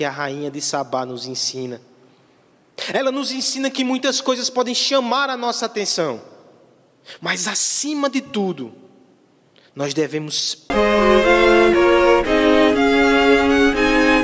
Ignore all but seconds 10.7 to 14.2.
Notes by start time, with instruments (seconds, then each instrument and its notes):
10.70 cello G#3, viola G#4, violin C5 D#5
10.97 viola F#4
11.23 cello A3, viola F4, violin F5
11.73 cello A#3, violin A#4 C#5
12.24 cello C4, viola D#4, violin G#4 D#5
12.73 viola C#4, cello C#4, violin F5
13.49 violin F#5
13.73 cello C4, viola D#4, violin G#5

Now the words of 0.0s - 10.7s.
a rainha de Sabá nos ensina. Ela nos ensina que muitas coisas podem chamar a nossa atenção, mas acima de tudo, nós devemos